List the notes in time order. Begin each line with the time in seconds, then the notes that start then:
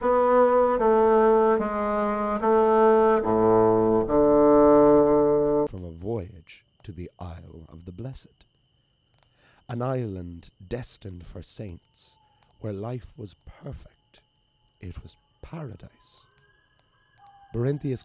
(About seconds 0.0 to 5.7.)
0.01 B3
0.79 A3
1.58 G#3
2.40 A3
3.22 A2
4.07 D3